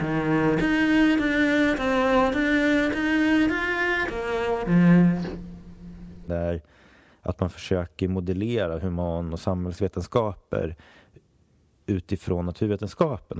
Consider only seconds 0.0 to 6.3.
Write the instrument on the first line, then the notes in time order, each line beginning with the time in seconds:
cello
0.00 D#3
0.60 D#4
1.18 D4
1.77 C4
2.33 D4
2.93 D#4
3.49 F4
4.09 A#3
4.66 F3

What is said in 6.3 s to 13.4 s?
det är att man försöker modellera human och samhällsvetenskaper utifrån naturvetenskapen